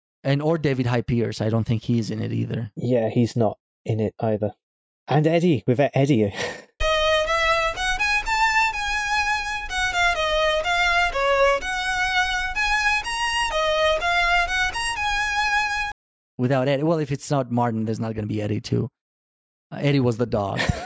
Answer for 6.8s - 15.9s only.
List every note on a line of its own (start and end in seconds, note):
6.80 7.26 D#5
7.26 7.74 E5
7.76 7.98 F#5
7.98 8.22 G#5
8.26 8.72 A5
8.72 9.68 G#5
9.69 9.93 F#5
9.93 10.14 F5
10.14 10.62 D#5
10.64 11.12 F5
11.12 11.60 C#5
11.61 12.54 F#5
12.54 13.02 G#5
13.04 13.50 A#5
13.50 13.98 D#5
14.00 14.47 F5
14.47 14.71 F#5
14.73 14.96 A#5
14.96 15.92 G#5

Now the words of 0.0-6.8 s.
and or David Hyde Pierce. I don't think he's in it either. yeah, he's not in it either. And Eddie, without Eddie,